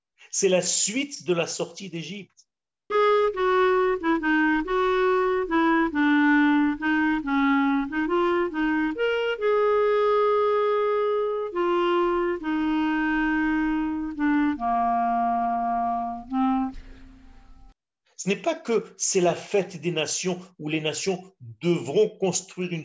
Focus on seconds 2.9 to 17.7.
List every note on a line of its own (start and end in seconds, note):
2.90 3.32 G#4
3.33 3.98 F#4
4.00 4.19 E4
4.19 4.63 D#4
4.64 5.47 F#4
5.47 5.90 E4
5.91 6.77 D4
6.78 7.21 D#4
7.23 7.87 C#4
7.88 8.07 D#4
8.07 8.49 F4
8.49 8.93 D#4
8.95 9.38 A#4
9.38 11.52 G#4
11.52 12.38 F4
12.40 14.13 D#4
14.15 14.57 D4
14.57 16.27 A#3
16.27 16.71 C4